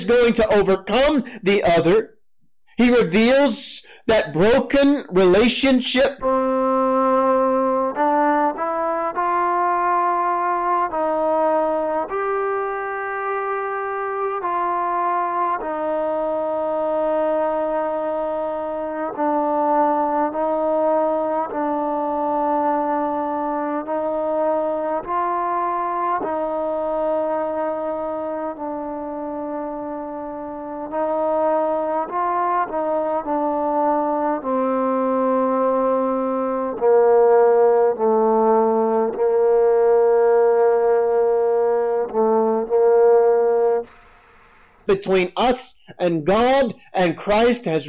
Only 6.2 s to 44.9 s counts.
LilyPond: \new Staff \with { instrumentName = "trombone" } { \time 4/4 \tempo 4 = 51 c'4. d'8 e'8 f'4. | dis'4 g'2 f'4 | dis'2. d'4 | dis'4 d'2 dis'4 |
f'4 dis'2 d'4~ | d'4 dis'4 f'8 dis'8 d'4 | c'2 ais4 a4 | ais2~ ais8 a8 ais4 | }